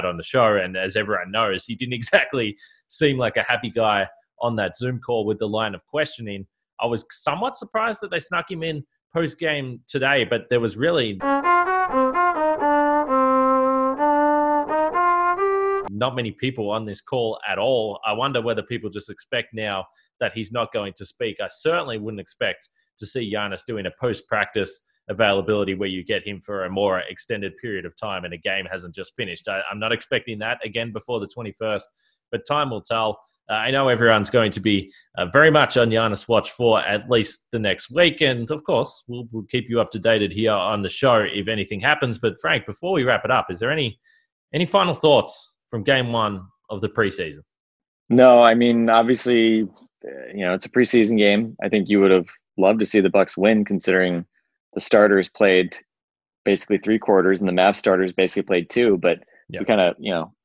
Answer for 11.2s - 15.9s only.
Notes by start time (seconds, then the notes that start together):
11.21 C#4
11.43 F4
11.66 F#4
11.91 C4
12.13 F4
12.35 D#4
12.60 D4
13.06 C4
13.97 D4
14.69 D#4
14.93 F4
15.37 G4